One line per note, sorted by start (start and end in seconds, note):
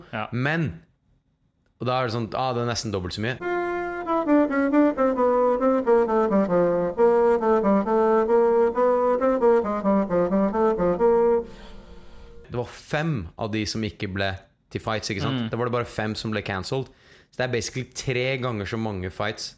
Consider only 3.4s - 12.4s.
3.40 4.05 F4
4.05 4.25 E4
4.25 4.48 D4
4.48 4.70 C#4
4.70 4.93 D4
4.96 5.15 C4
5.15 5.59 B3
5.59 5.81 C4
5.85 6.06 A#3
6.06 6.29 A3
6.29 6.47 G3
6.47 6.92 F3
6.97 7.39 A#3
7.39 7.62 A3
7.62 7.84 G3
7.84 8.27 A3
8.27 8.71 A#3
8.74 9.18 B3
9.19 9.39 C4
9.39 9.62 A#3
9.63 9.83 G#3
9.83 10.05 G3
10.09 10.29 F3
10.29 10.51 G3
10.51 10.74 A3
10.77 10.97 F3
10.97 11.42 A#3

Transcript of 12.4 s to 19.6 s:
Det var fem av de som ikke ble til fights. ikke Mm. sant? Da var det bare fem som ble cancelled. Så det er basically tre ganger så mange fights.